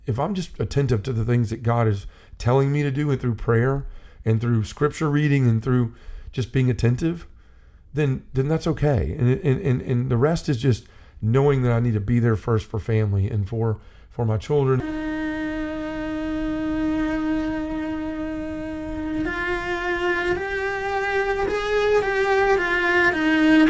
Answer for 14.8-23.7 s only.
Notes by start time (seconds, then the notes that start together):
14.80 D#4
19.24 F4
20.36 G4
21.48 G#4
22.02 G4
22.57 F4
23.12 D#4